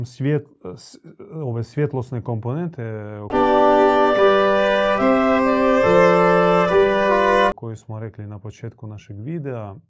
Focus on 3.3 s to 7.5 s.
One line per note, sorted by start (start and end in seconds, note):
3.30 4.16 B3
3.30 4.15 D4
3.30 4.15 G4
3.30 4.97 D5
4.16 4.99 G3
4.16 5.82 G4
4.16 4.99 B4
4.97 5.84 C4
4.97 6.67 C5
4.97 5.40 E5
5.44 7.52 D5
5.82 6.68 F3
5.82 6.67 A4
6.67 7.52 G3
6.67 7.09 G4
6.67 7.51 B4
7.09 7.51 F4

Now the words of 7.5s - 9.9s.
kojoj smo rekli na početku našeg videa,